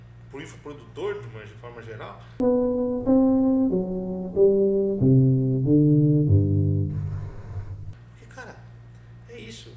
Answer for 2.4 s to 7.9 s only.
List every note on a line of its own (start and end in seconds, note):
2.40 3.05 B3
3.05 3.70 C4
3.70 4.34 F#3
4.35 4.99 G3
5.00 5.64 C3
5.64 6.27 D3
6.27 6.92 G2